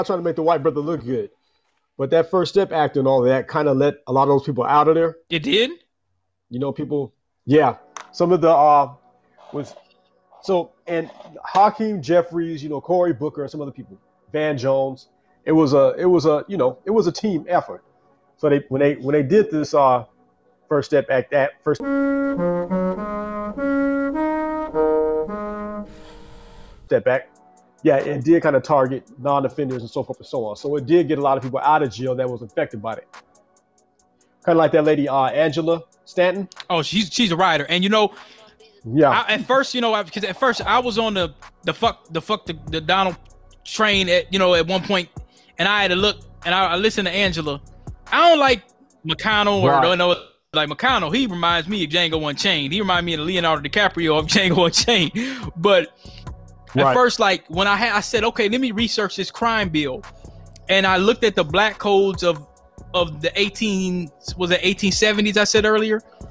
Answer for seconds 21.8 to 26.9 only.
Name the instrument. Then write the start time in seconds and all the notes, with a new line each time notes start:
bassoon
21.80 C#4
22.36 F3
22.69 F#3
22.95 G#3
23.56 C#4
24.12 D#4
24.72 D#3
25.26 G#3